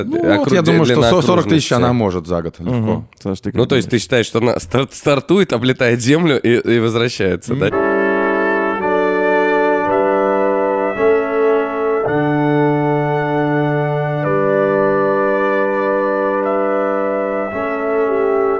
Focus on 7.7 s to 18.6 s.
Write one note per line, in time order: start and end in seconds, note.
7.70 8.77 G3
7.70 8.80 C#4
7.70 8.79 E4
7.70 8.80 A4
8.77 9.86 F#3
8.77 10.95 D4
8.77 9.85 A4
8.77 9.89 D5
9.85 10.95 G3
9.85 10.94 B4
9.85 12.07 E5
10.95 12.05 A3
10.95 12.04 C#4
10.95 14.21 A4
12.05 14.24 D3
12.05 17.50 D4
12.05 14.24 F#5
14.21 17.52 G3
14.21 17.48 B4
14.21 16.42 D5
16.44 18.59 E5
17.51 18.59 A3
17.51 18.59 C#4
17.51 18.07 A4
18.07 18.59 G4